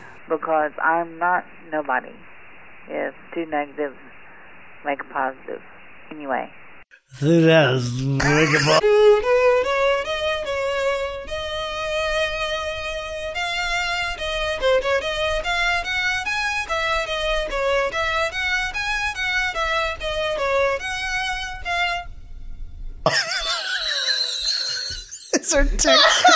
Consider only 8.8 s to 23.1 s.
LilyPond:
\new Staff \with { instrumentName = "violin" } { \time 4/4 \tempo 4 = 145 gis'4 b'4 cis''4 dis''4 | cis''2 dis''2~ | dis''2. f''4~ | f''4 dis''4 c''8 cis''8 dis''4 |
f''4 fis''4 gis''4 e''4 | dis''4 cis''4 e''4 fis''4 | gis''4 fis''4 e''4 dis''4 | cis''4 fis''2 f''4 | }